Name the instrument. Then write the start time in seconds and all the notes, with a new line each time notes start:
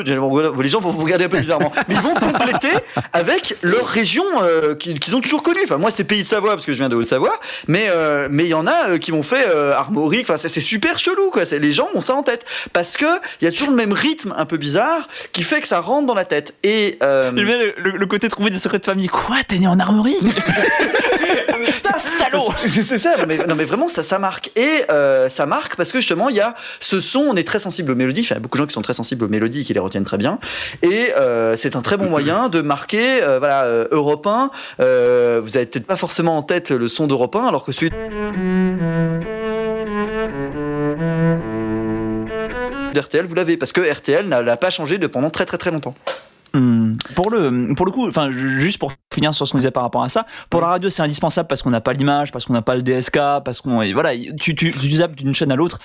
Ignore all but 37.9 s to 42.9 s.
cello
37.91 A3
38.11 G#3
38.35 F#3
38.78 E3
39.24 A3
39.87 G#3
40.08 A3
40.30 C#3
40.53 D3
40.97 E3
41.40 A2
42.28 A3
42.52 B3
42.72 C#4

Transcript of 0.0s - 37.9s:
Les gens vont vous regarder un peu bizarrement, mais ils vont compléter avec leur région euh, qu'ils ont toujours connue. Enfin, moi, c'est Pays de Savoie parce que je viens de Haute-Savoie, mais euh, mais il y en a euh, qui m'ont fait euh, Armorique. Enfin, c'est c'est super chelou, quoi. C'est- Les gens ont ça en tête parce que il y a toujours le même rythme un peu bizarre qui fait que ça rentre dans la tête. Et euh, J'aime bien le, le- le côté trouvé du secret de famille. Quoi T'es né en armerie Salaud C'est c'est ça, non mais, non mais vraiment ça, ça Et euh, ça marque parce que justement il y a ce son, on est très sensible aux mélodies, enfin, il y a beaucoup de gens qui sont très sensibles aux mélodies et qui les retiennent très bien. Et euh, c'est un très bon moyen de marquer, euh, voilà, Europe 1, euh, vous avez peut-être pas forcément en tête le son d'Europe 1 alors que celui